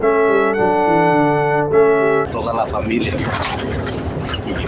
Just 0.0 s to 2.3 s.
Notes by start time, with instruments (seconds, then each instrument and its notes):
0.00 tuba A3, trombone C#4, horn A4, trumpet E5
0.28 tuba G3
0.53 tuba F#3, trombone D4, trumpet F#5
0.86 tuba E3
1.11 tuba D3
1.70 tuba A3, trombone C#4, trumpet E5
1.98 horn G4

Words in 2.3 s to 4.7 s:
toda la familia.